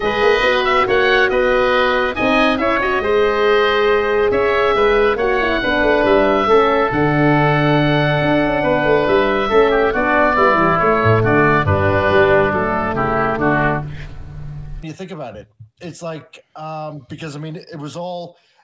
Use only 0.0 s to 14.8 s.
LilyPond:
<<
  \new Staff \with { instrumentName = "oboe" } { \time 4/4 \tempo 4 = 139 dis''4. e''8 fis''4 dis''4~ | dis''4 gis''4 e''8 dis''4.~ | dis''2 e''2 | fis''2 e''2 |
fis''1~ | fis''4 e''2 d''4~ | d''4 cis''4 d''4 b'4~ | b'4 a'4 g'4 fis'4 | }
  \new Staff \with { instrumentName = "oboe" } { \time 4/4 b'2 cis''4 b'4~ | b'4 dis''4 cis''4 c''4~ | c''2 cis''4 b'4 | cis''4 b'2 a'4~ |
a'1 | b'2 a'8 g'8 fis'4 | e'2 fis'4 d'4~ | d'2 e'4 d'4 | }
  \new Staff \with { instrumentName = "horn" } { \time 4/4 gis'4 fis'2.~ | fis'4 dis'4 e'8 fis'8 gis'4~ | gis'1 | fis'8 e'8 d'2 cis'4 |
d'1~ | d'2 cis'4 d'4 | b8 g8 a2 g4~ | g4 a2. | }
  \new Staff \with { instrumentName = "tuba" } { \time 4/4 gis8 ais8 b4 ais4 b4~ | b4 c'4 cis'4 gis4~ | gis2 cis'4 gis4 | ais4 b8 a8 g4 a4 |
d2. d'8 cis'8 | b8 a8 g4 a4 b4 | g8 e8 a8 a,8 d4 g,4 | g4 fis4 cis4 d4 | }
>>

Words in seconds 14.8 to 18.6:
you think about it it's like um because i mean it was all